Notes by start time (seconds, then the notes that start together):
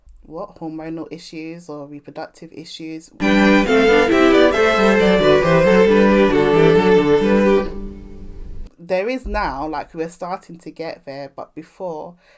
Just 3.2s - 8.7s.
3.20 G3 D4 B4 G5
3.65 A3 C4 A4 F5
3.87 B3 D4
4.06 C4 E4 G4 E5
4.32 B3 D5
4.52 A3 A4 C5 E5
4.77 G3
4.99 F#3 D5
5.19 D3 F#4 B4
5.41 E3 G4 C5
5.64 F#3 A4
5.84 G3 D4 B4
6.09 G4
6.31 D3 F#4 A4
6.53 E3 G4
6.76 F#3 A4
6.98 D3
7.19 G3 B4
7.44 G4